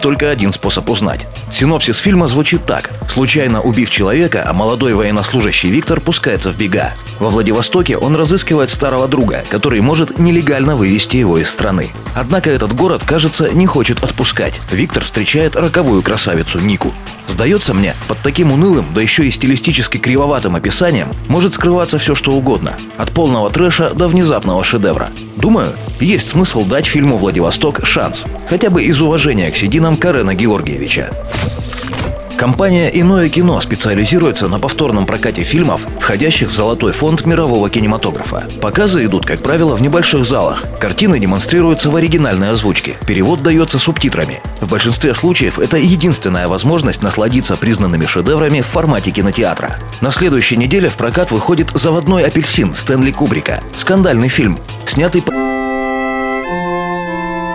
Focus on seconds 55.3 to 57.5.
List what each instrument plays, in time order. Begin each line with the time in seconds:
55.30 tuba C4, saxophone G4, viola C5, trumpet E5
56.42 saxophone F4, trumpet A5
56.48 tuba F3
57.02 saxophone E4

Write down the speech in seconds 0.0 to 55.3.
только один способ узнать. Синопсис фильма звучит так. Случайно убив человека, а молодой военнослужащий Виктор пускается в бега. Во Владивостоке он разыскивает старого друга, который может нелегально вывести его из страны. Однако этот город, кажется, не хочет отпускать. Виктор встречает роковую красавицу Нику. Сдается мне, под таким унылым, да еще и стилистически кривоватым описанием может скрываться все что угодно. От полного трэша до внезапного шедевра. Думаю, есть смысл дать фильму «Владивосток» шанс. Хотя бы из уважения к сединам Карена Георгиевича. Компания «Иное кино» специализируется на повторном прокате фильмов, входящих в золотой фонд мирового кинематографа. Показы идут, как правило, в небольших залах. Картины демонстрируются в оригинальной озвучке. Перевод дается субтитрами. В большинстве случаев это единственная возможность насладиться признанными шедеврами в формате кинотеатра. На следующей неделе в прокат выходит «Заводной апельсин» Стэнли Кубрика. Скандальный фильм, снятый по